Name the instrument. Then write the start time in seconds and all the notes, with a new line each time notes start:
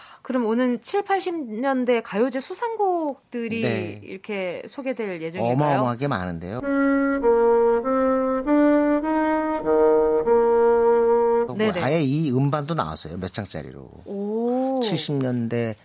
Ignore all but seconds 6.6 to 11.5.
bassoon
6.60 C#4
7.21 A#3
7.82 C4
8.45 D4
9.02 D#4
9.63 D#3
10.24 A#3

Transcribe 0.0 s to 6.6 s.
그럼 오늘 7, 80년대 가요제 수상곡들이 네. 이렇게 소개될 예정인가요? 어마어마하게 많은데요.